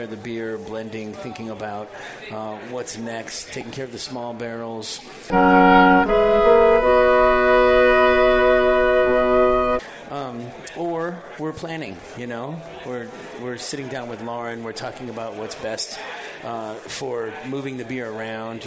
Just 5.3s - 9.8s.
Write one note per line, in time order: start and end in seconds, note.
5.30 6.03 F#3
5.30 6.05 C#4
5.30 6.06 A#4
5.30 6.05 F#5
6.03 6.40 G#3
6.03 6.80 G#4
6.03 9.79 B4
6.03 6.81 E5
6.43 6.80 A#3
6.80 9.04 B3
6.80 9.79 F#4
6.80 9.79 D#5
9.04 9.79 B2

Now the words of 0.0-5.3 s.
of the beer, blending, thinking about uh, what's next, taking care of the small barrels.